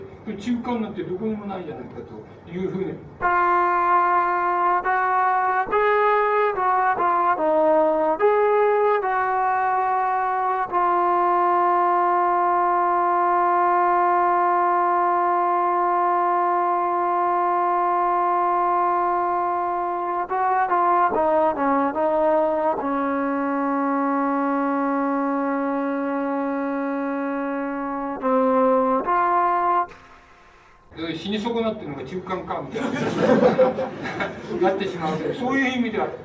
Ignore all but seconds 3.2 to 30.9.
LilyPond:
\new Staff \with { instrumentName = "trombone" } { \time 4/4 \tempo 4 = 72 f'2 fis'4 gis'4 | fis'8 f'8 dis'4 gis'4 fis'4~ | fis'4 f'2.~ | f'1~ |
f'1~ | f'8 fis'8 f'8 dis'8 cis'8 dis'4 cis'8~ | cis'1~ | cis'2 c'4 f'4 | }